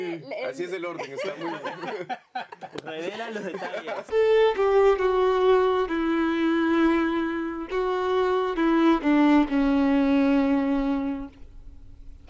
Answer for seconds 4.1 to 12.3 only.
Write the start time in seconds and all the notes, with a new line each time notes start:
4.10 A4
4.56 G4
4.98 F#4
5.88 E4
7.70 F#4
8.56 E4
9.02 D4
9.49 C#4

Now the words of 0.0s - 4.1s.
Sí, el- Así es el orden, está muy Revela los detalles.